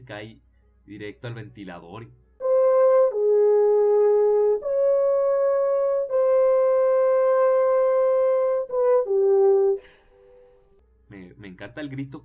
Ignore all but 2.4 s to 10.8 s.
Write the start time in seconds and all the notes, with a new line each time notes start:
2.40 C5
3.11 G#4
4.61 C#5
6.09 C5
8.69 B4
9.05 G4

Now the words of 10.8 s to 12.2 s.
Me, me, encanta el grito